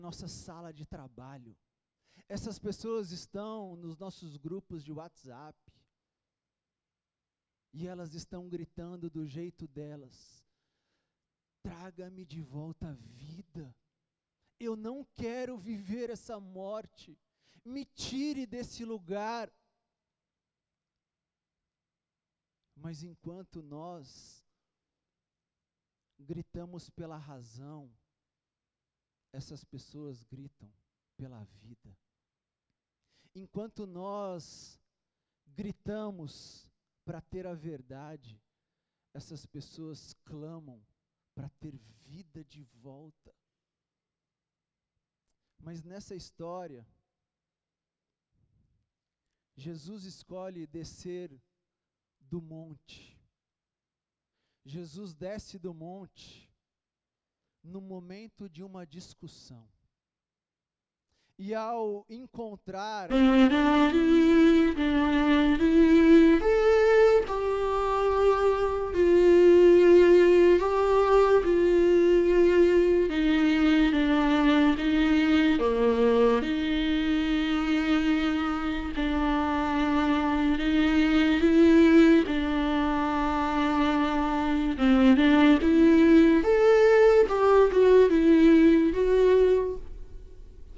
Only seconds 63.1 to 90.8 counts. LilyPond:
\new Staff \with { instrumentName = "viola" } { \time 4/4 \tempo 4 = 72 c'8 d'8 e'4 d'4 e'4 | a'4 g'2 f'4~ | f'4 g'4 f'2 | dis'4 d'4 dis'4 ais4 |
dis'2. d'4~ | d'4 dis'4 e'4 d'4~ | d'2 c'8 d'8 e'4 | a'4 g'8 fis'8 e'4 fis'4 | }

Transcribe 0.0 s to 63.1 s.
nossa sala de trabalho. Essas pessoas estão nos nossos grupos de WhatsApp. E elas estão gritando do jeito delas: traga-me de volta a vida. Eu não quero viver essa morte. Me tire desse lugar. Mas enquanto nós gritamos pela razão, essas pessoas gritam pela vida. Enquanto nós gritamos para ter a verdade, essas pessoas clamam para ter vida de volta. Mas nessa história, Jesus escolhe descer do monte. Jesus desce do monte no momento de uma discussão. E ao encontrar